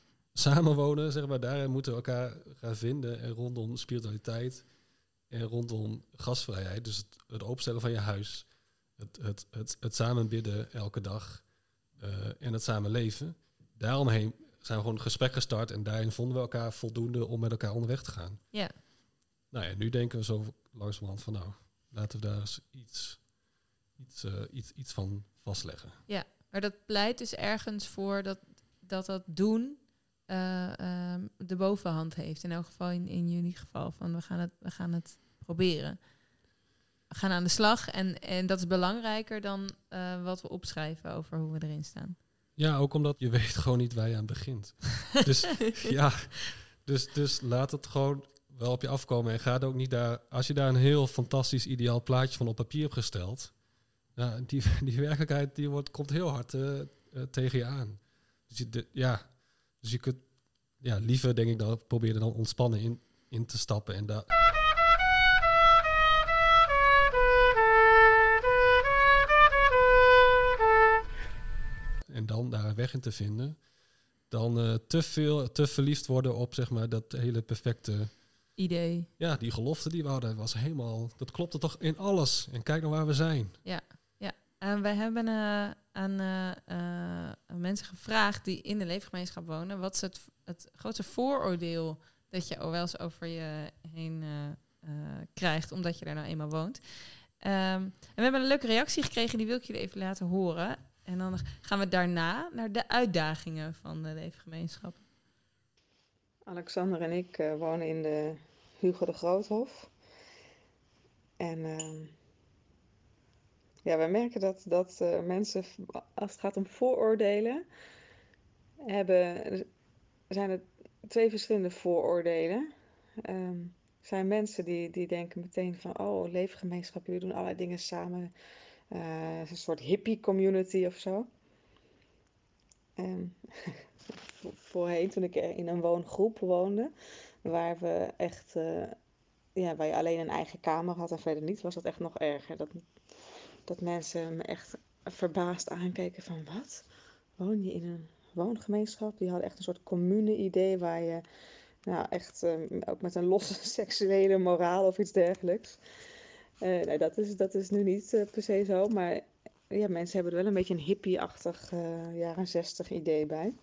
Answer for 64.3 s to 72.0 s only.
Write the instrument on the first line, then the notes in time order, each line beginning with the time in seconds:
oboe
64.30 E5
64.53 D#5
64.76 E5
64.98 F#5
65.41 E5
65.82 D#5
66.26 E5
66.67 C#5
67.12 B4
67.55 A4
68.42 B4
68.83 C#5
69.28 D5
69.51 C#5
69.70 B4
70.58 A4